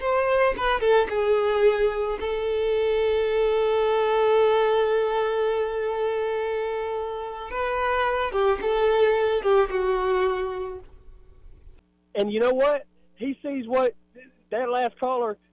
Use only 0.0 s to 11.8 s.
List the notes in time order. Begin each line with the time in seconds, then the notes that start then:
0.00 C5
0.57 B4
0.80 A4
1.09 G#4
2.20 A4
7.50 B4
8.32 G4
8.61 A4
9.42 G4
9.70 F#4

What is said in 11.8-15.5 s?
And you know what? He sees what that last caller,